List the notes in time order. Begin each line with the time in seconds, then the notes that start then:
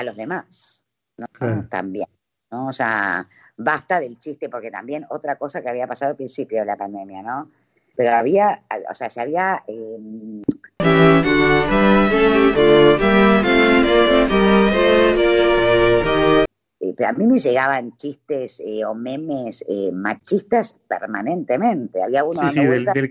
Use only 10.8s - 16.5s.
10.80 E3 C#4 G4 E5
11.23 D3 D4 F#4 F#5
11.66 G3 B4 E5
12.10 A3 C#4 A4
12.33 G4
12.53 D3 A3 F4 D5
12.97 G3 A#3 G4 E5
13.41 A3 C4 F4 F5
13.82 A#3 D5
14.06 A3 C4
14.28 G3 G4 A#4 D#5
14.71 A3 F4 C5
15.14 A#3 A#4 D5
15.57 A#2
16.03 D#3 G4 D#5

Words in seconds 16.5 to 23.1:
eh, a mí me llegaban chistes eh, o memes eh, machistas permanentemente. Había uno sí, sí, del,